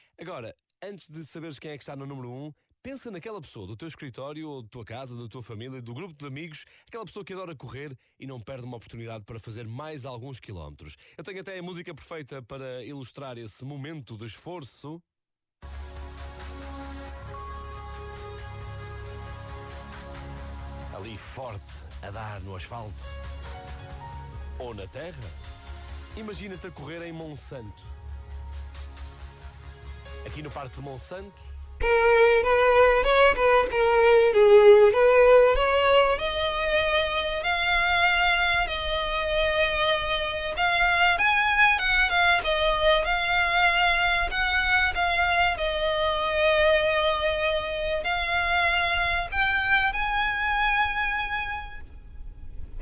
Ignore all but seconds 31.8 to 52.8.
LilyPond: \new Staff \with { instrumentName = "violin" } { \time 4/4 \tempo 4 = 96 ais'4 b'4 cis''8 b'8 ais'4 | gis'4 b'4 cis''4 dis''4~ | dis''4 f''2 dis''4~ | dis''2 f''4 gis''4 |
fis''8 f''8 dis''4 f''2 | fis''4 f''4 dis''2~ | dis''2 f''2 | g''4 gis''2. | }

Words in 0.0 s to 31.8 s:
Agora, antes de saberes quem é que está no número 1, Pensa naquela pessoa do teu escritório ou da tua casa, da tua família, do grupo de amigos, aquela pessoa que adora correr e não perde uma oportunidade para fazer mais alguns quilómetros. Eu tenho até a música perfeita para ilustrar esse momento de esforço. Ali forte, a dar no asfalto. Ou na terra. Imagina-te a correr em Monsanto. Aqui no Parque de Monsanto,